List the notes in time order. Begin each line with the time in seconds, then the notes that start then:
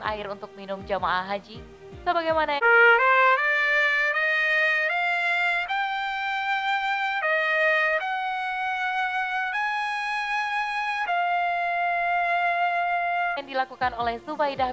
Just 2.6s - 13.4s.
2.61 A#4
2.98 C5
3.37 D5
4.13 D#5
4.89 F5
5.68 G5
7.22 D#5
8.00 F#5
9.52 G#5
11.06 F5